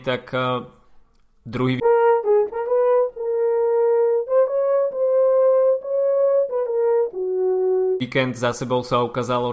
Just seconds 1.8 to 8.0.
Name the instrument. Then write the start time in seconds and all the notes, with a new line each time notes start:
horn
1.81 A#4
2.24 G#4
2.51 A#4
2.66 B4
3.16 A#4
4.27 C5
4.46 C#5
4.91 C5
5.81 C#5
6.49 B4
6.66 A#4
7.13 F#4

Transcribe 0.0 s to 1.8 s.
tak uh, Druhý